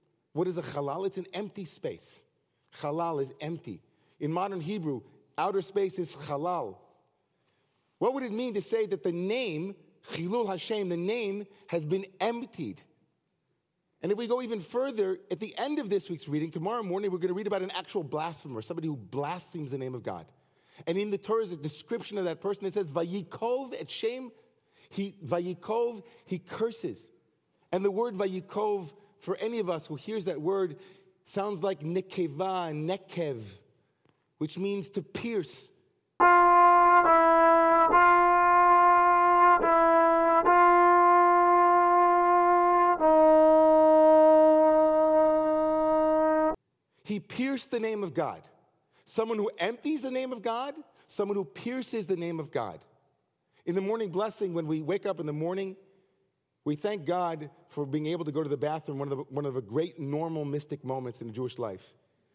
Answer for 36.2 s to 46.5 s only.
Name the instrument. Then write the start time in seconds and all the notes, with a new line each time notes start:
trombone
36.20 F4
37.05 E4
37.91 F4
39.61 E4
40.45 F4
42.98 D#4